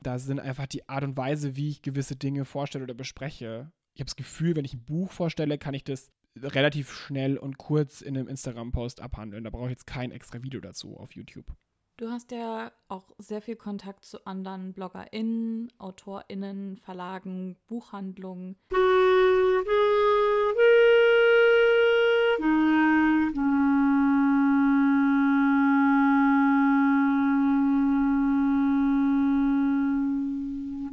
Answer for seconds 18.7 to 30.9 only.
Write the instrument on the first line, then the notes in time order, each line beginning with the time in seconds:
clarinet
18.71 F#4
19.65 G#4
20.55 A#4
22.38 D#4
23.32 C#4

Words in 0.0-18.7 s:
Da sind einfach die Art und Weise, wie ich gewisse Dinge vorstelle oder bespreche. Ich habe das Gefühl, wenn ich ein Buch vorstelle, kann ich das relativ schnell und kurz in einem Instagram-Post abhandeln. Da brauche ich jetzt kein extra Video dazu auf YouTube. Du hast ja auch sehr viel Kontakt zu anderen BloggerInnen, AutorInnen, Verlagen, Buchhandlungen.